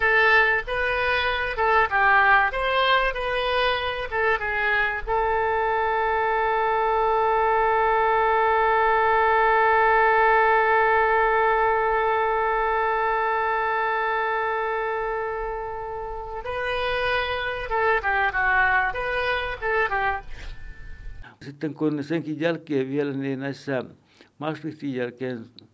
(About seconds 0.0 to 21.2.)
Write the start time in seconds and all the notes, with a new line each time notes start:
0.00 A4
0.67 B4
1.56 A4
1.90 G4
2.52 C5
3.13 B4
4.10 A4
4.39 G#4
5.06 A4
16.44 B4
17.69 A4
18.02 G4
18.32 F#4
18.93 B4
19.61 A4
19.89 G4